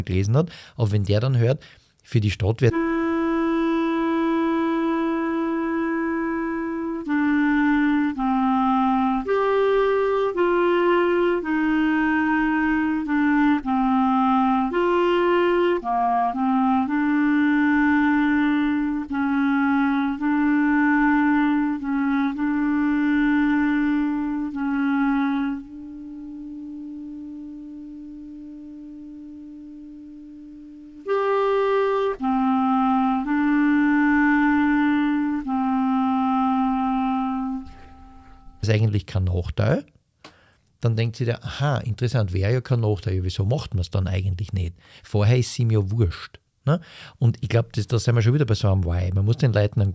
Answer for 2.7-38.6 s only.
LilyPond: \new Staff \with { instrumentName = "clarinet" } { \time 4/4 \tempo 4 = 55 e'1 | d'4 c'4 g'4 f'4 | dis'4. d'8 c'4 f'4 | ais8 c'8 d'2 cis'4 |
d'4. cis'8 d'2 | cis'4 d'2.~ | d'2 g'4 c'4 | d'2 c'2 | }